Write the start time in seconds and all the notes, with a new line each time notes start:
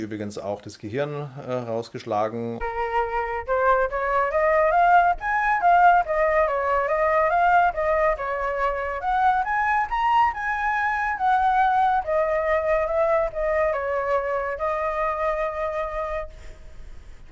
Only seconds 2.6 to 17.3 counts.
2.60 A#4
3.46 C5
3.90 C#5
4.31 D#5
4.71 F5
5.20 G#5
5.61 F5
6.05 D#5
6.47 C#5
6.88 D#5
7.29 F5
7.73 D#5
8.17 C#5
9.01 F#5
9.44 G#5
9.90 A#5
10.33 G#5
11.17 F#5
12.04 D#5
12.86 E5
13.32 D#5
13.73 C#5
14.58 D#5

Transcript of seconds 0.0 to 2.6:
übrigens auch das Gehirn äh, rausgeschlagen